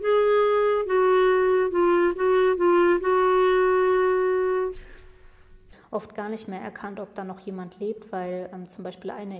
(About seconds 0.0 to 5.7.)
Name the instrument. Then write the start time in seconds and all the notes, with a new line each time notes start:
clarinet
0.00 G#4
0.86 F#4
1.70 F4
2.15 F#4
2.56 F4
3.00 F#4